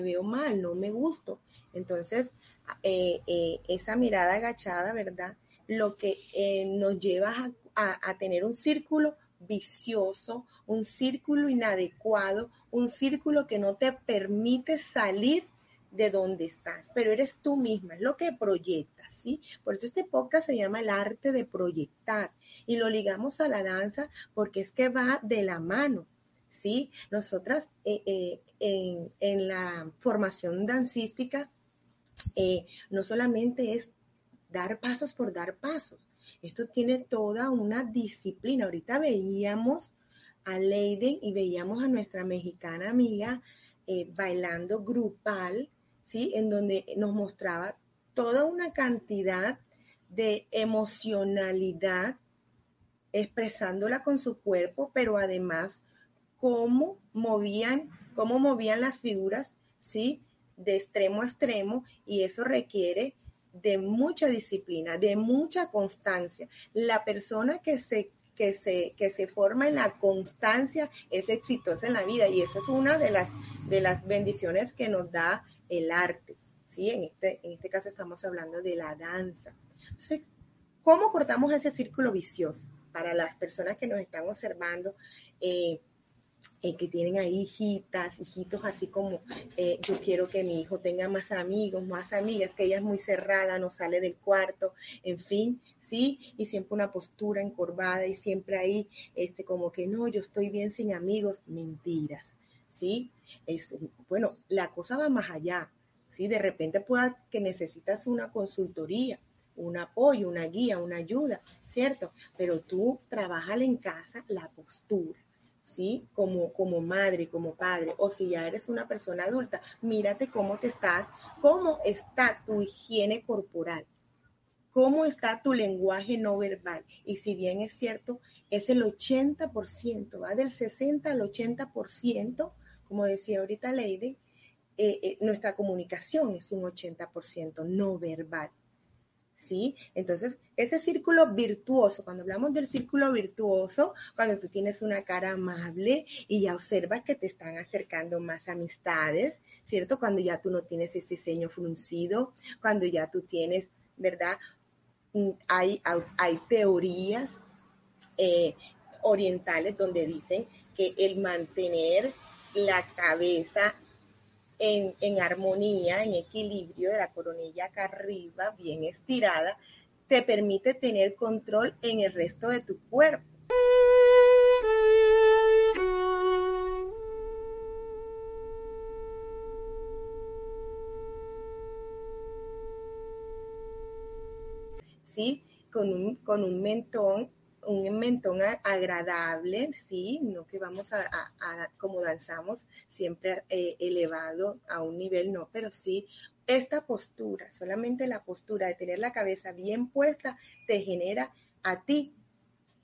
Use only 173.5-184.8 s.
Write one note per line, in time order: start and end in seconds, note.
173.50 174.62 B4
174.62 175.75 A4
175.76 176.90 F#4
176.90 184.80 A4